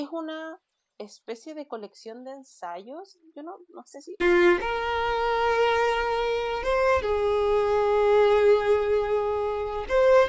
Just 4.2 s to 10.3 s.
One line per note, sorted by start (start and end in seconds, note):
4.20 4.59 F4
4.60 6.63 A#4
6.63 7.02 C5
7.02 9.85 G#4
9.88 10.28 C5